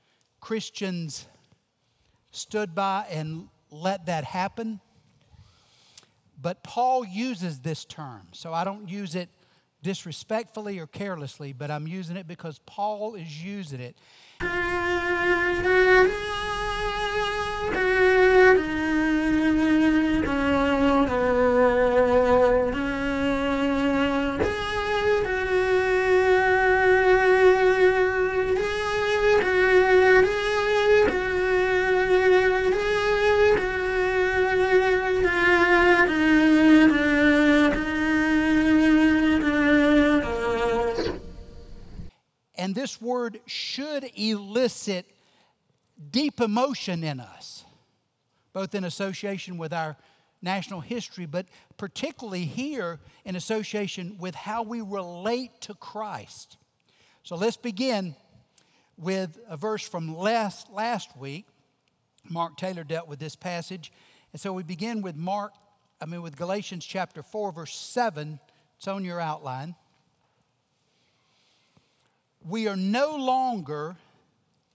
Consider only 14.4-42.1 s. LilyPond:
\new Staff \with { instrumentName = "cello" } { \time 4/4 \tempo 4 = 72 f'4. fis'8 gis'2 | fis'4 dis'2 cis'4 | b2 cis'2 | gis'4 fis'2.~ |
fis'4 gis'4 fis'4 gis'4 | fis'2 gis'4 fis'4~ | fis'4 f'4 dis'4 d'4 | dis'2 d'4 ais4 | }